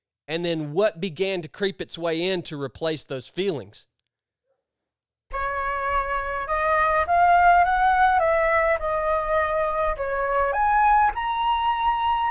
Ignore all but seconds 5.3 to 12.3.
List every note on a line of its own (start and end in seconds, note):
5.32 6.47 C#5
6.47 7.05 D#5
7.07 7.64 F5
7.64 8.19 F#5
8.19 8.77 E5
8.79 9.95 D#5
9.97 10.52 C#5
10.52 11.11 G#5
11.15 12.30 A#5